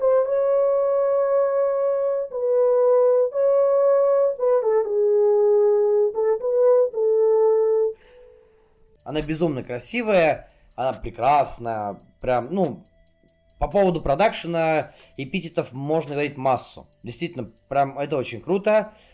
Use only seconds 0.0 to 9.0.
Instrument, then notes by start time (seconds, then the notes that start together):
horn
0.00 C5
0.25 C#5
2.31 B4
3.31 C#5
4.38 B4
4.62 A4
4.84 G#4
6.14 A4
6.40 B4
6.93 A4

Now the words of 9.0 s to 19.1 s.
Она безумно красивая, она прекрасная, прям, ну, по поводу продакшена эпитетов можно говорить массу. Действительно, прям это очень круто.